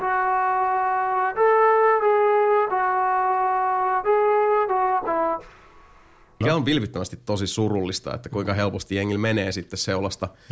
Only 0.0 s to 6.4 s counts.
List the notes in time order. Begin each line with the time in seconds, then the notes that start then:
0.00 F#4
1.35 A4
2.01 G#4
2.70 F#4
4.04 G#4
4.68 F#4
5.06 E4